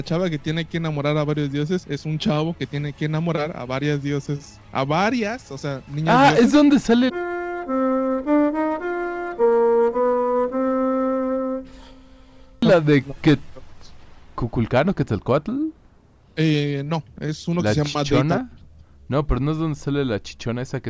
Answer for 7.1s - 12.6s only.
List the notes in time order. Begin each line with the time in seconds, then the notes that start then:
7.10 F4
7.66 C4
8.25 D4
8.52 D#4
8.79 F4
9.37 A#3
9.92 B3
10.50 C4